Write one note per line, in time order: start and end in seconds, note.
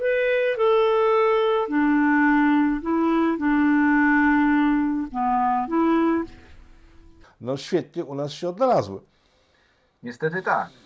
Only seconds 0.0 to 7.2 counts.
0.00 0.56 B4
0.56 1.68 A4
1.68 2.81 D4
2.81 3.37 E4
3.37 5.07 D4
5.11 5.67 B3
5.67 6.24 E4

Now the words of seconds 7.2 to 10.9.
no świetnie u nas się odnalazły. Niestety tak.